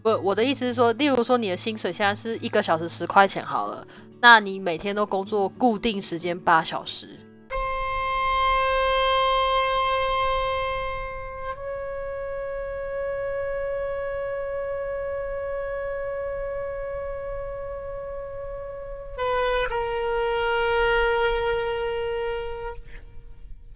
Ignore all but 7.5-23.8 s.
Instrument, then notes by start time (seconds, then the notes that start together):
oboe
7.50 C5
11.55 C#5
19.17 B4
19.69 A#4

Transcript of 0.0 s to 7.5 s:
不，我的意思是说，例如说你的薪水现在是一个小时十块钱好了，那你每天都工作固定时间八小时，